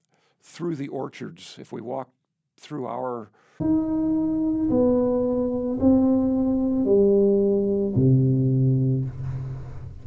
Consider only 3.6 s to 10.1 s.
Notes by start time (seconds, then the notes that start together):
3.60 D#4
4.70 B3
5.80 C4
6.85 G3
7.95 C3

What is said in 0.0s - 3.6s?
through the orchards. If we walked through our